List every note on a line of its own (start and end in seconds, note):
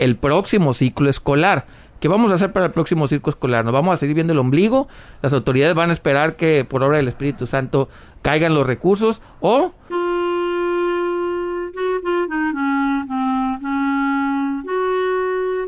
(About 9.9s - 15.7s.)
9.90 11.73 F4
11.73 12.00 F#4
12.02 12.27 F4
12.27 12.52 D#4
12.52 13.04 C#4
13.06 13.58 C4
13.60 14.64 C#4
14.64 15.68 F#4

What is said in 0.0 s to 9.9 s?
el próximo ciclo escolar. ¿Qué vamos a hacer para el próximo ciclo escolar? ¿Nos vamos a seguir viendo el ombligo? ¿Las autoridades van a esperar que por obra del Espíritu Santo caigan los recursos? ¿O,